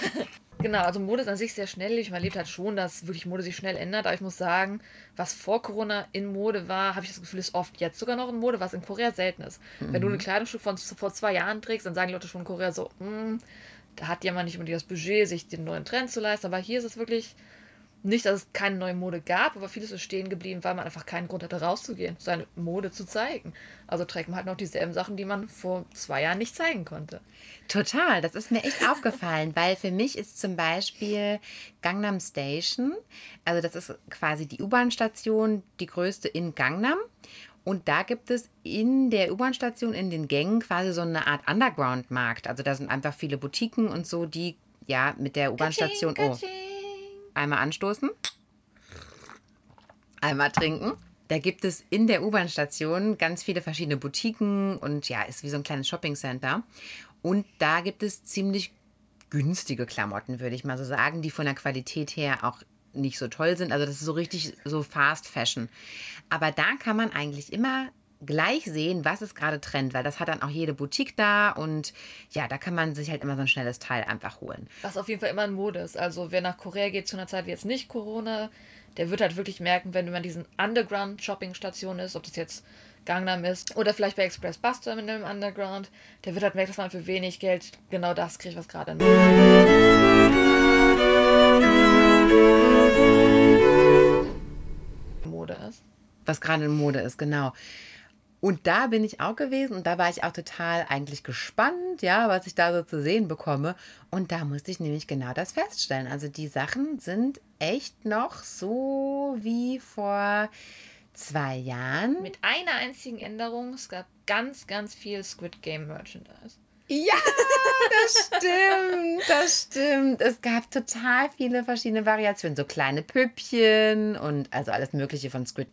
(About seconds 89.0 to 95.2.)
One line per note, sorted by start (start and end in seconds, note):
89.00 89.65 F#3
89.00 89.33 A3
89.00 89.99 A4
89.00 89.33 C#5
89.36 89.67 B3
89.36 89.66 D5
89.65 90.30 A2
89.65 90.97 C#4
89.65 90.31 E5
89.99 90.32 G4
90.31 90.97 A#3
90.31 91.61 F#4
90.31 90.96 F#5
90.97 92.27 B3
90.97 91.62 B3
90.97 91.60 D5
91.60 92.29 G#3
91.60 92.92 E4
91.60 92.25 E5
92.28 92.59 A3
92.28 92.94 A3
92.28 93.58 C#5
92.59 92.92 B3
92.92 93.59 A2
92.92 93.58 C#4
92.92 94.23 A4
93.58 94.25 D3
93.58 94.24 F#4
93.58 94.25 B4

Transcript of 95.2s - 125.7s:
Mode ist. was gerade in Mode ist, genau. Und da bin ich auch gewesen und da war ich auch total eigentlich gespannt, ja, was ich da so zu sehen bekomme. Und da musste ich nämlich genau das feststellen. Also die Sachen sind echt noch so wie vor zwei Jahren. Mit einer einzigen Änderung, es gab ganz, ganz viel Squid Game Merchandise. Ja, das stimmt, das stimmt. Es gab total viele verschiedene Variationen, so kleine Püppchen und also alles Mögliche von Squid